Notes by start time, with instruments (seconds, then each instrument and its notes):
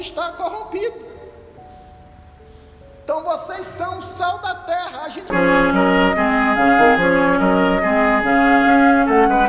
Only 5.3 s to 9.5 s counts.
5.30 bassoon F3, clarinet C#4, oboe G#4, flute C#5
5.72 bassoon F#3, oboe A#4, flute D#5
6.14 bassoon G#3, clarinet C4, oboe G#4
6.55 bassoon C#3, clarinet C#4, flute F5
6.78 bassoon D#3, clarinet C4
6.97 bassoon F3, clarinet C#4, flute C#5
7.38 bassoon F#3, oboe A#4, flute D#5
7.81 bassoon G#3, clarinet C4, oboe G#4
8.22 bassoon C#3, clarinet C#4, flute F5
8.65 bassoon C#4
9.05 bassoon A3, oboe A4, flute F#5
9.28 bassoon G#3, oboe B4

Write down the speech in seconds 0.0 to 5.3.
está corrompido. Então vocês são o sal da terra. A gente